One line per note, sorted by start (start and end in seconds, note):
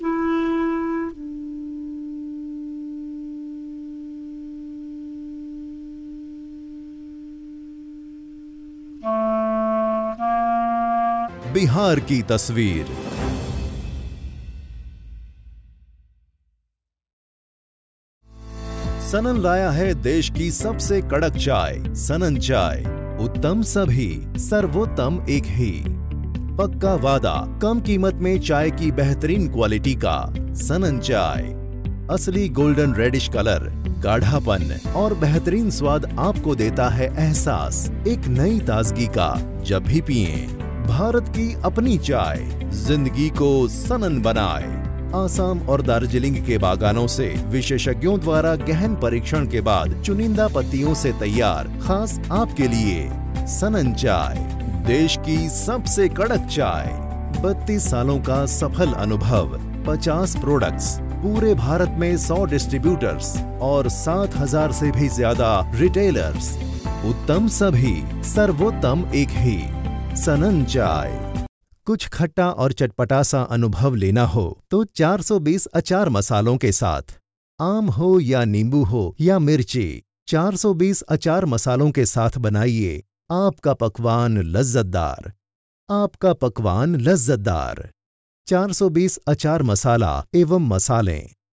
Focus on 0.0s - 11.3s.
0.00 1.11 E4
1.11 9.01 D4
9.01 10.14 A3
10.18 11.28 A#3